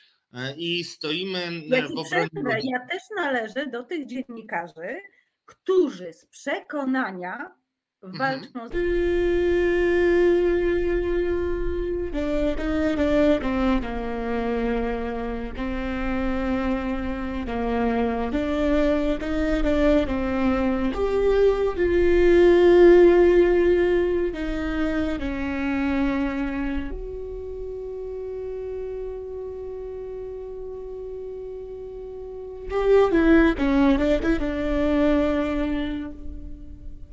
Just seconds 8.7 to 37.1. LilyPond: \new Staff \with { instrumentName = "viola" } { \time 4/4 \tempo 4 = 70 f'1 | d'8 dis'8 d'8 c'8 ais2 | c'2~ c'16 ais4 d'8.~ | d'16 dis'8 d'8 c'4 g'4 f'8.~ |
f'2~ f'16 dis'4 cis'8.~ | cis'4~ cis'16 fis'2~ fis'8.~ | fis'1 | g'8 e'8 cis'8 d'16 e'16 d'2 | }